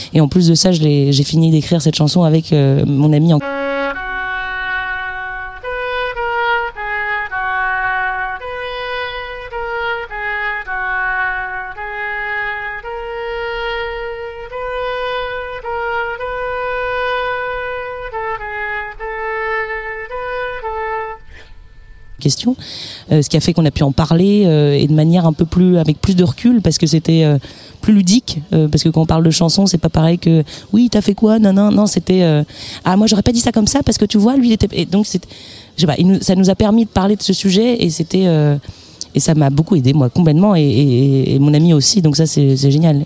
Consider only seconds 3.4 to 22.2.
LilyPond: \new Staff \with { instrumentName = "oboe" } { \time 4/4 \tempo 4 = 108 cis'4 fis'2. | b'4 ais'4 gis'4 fis'4~ | fis'4 b'2 ais'4 | gis'4 fis'2 gis'4~ |
gis'4 ais'2. | b'2 ais'4 b'4~ | b'2~ b'8 a'8 gis'4 | a'2 b'4 a'4 | }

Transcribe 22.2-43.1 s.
question, euh, ce qui a fait qu'on a pu en parler euh, et de manière un peu plus, avec plus de recul, parce que c'était euh, plus ludique. euh, parce que quand on parle de chanson, c'est pas pareil que, oui, t'as fait quoi? Non, non, non, c'était, euh, ah, moi j'aurais pas dit ça comme ça parce que tu vois, lui, il était. Et donc, c'est, je sais pas, ça nous a permis de parler de ce sujet et c'était. Et ça m'a beaucoup aidé, moi, complètement, et, mon ami aussi. Donc ça, c'est génial.